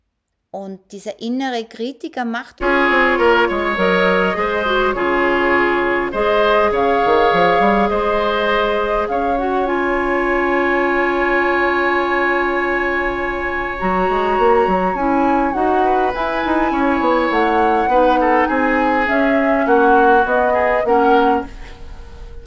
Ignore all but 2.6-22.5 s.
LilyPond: <<
  \new Staff \with { instrumentName = "flute" } { \time 4/4 \tempo 4 = 102 cis''2 dis''2 | cis''2 dis''4 f''4~ | f''4 dis''2 f''8 fis''8 | gis''1~ |
gis''2. ais''4~ | ais''4 gis''4 fis''4 gis''4~ | gis''4 fis''2 gis''4 | e''4 fis''4 dis''4 fis''4 | }
  \new Staff \with { instrumentName = "oboe" } { \time 4/4 gis'4 ais'8 cis''4. c''4 | gis'2 c''4 cis''4~ | cis''4 c''2 cis''4~ | cis''1~ |
cis''1~ | cis''2~ cis''8 b'4. | cis''2 b'8 a'8 gis'4~ | gis'4 fis'4. gis'8 ais'4 | }
  \new Staff \with { instrumentName = "clarinet" } { \time 4/4 f'2 ais'4 gis'8 fis'8 | f'2 gis'2~ | gis'2.~ gis'8 fis'8 | f'1~ |
f'2. fis'4~ | fis'4 e'4 fis'4 e'4~ | e'2 dis'2 | cis'2 b4 cis'4 | }
  \new Staff \with { instrumentName = "bassoon" } { \time 4/4 cis'8 c'8 ais8 gis8 fis4 gis4 | cis2 gis4 cis8 dis8 | f8 g8 gis2 cis'4~ | cis'1~ |
cis'2. fis8 gis8 | ais8 fis8 cis'4 dis'4 e'8 dis'8 | cis'8 b8 a4 b4 c'4 | cis'4 ais4 b4 ais4 | }
>>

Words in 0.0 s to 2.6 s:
Und dieser innere Kritiker macht